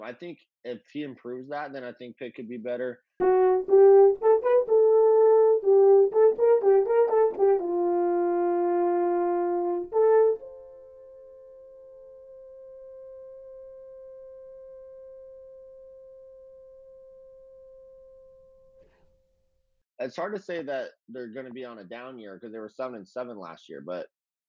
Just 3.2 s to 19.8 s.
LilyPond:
\new Staff \with { instrumentName = "horn" } { \time 4/4 \tempo 4 = 123 fis'4 g'4 a'8 b'8 a'4~ | a'4 g'4 a'8 ais'8 g'8 ais'8 | a'8 g'8 f'2.~ | f'4.~ f'16 a'4 c''4~ c''16~ |
c''1~ | c''1~ | c''1~ | c''1 | }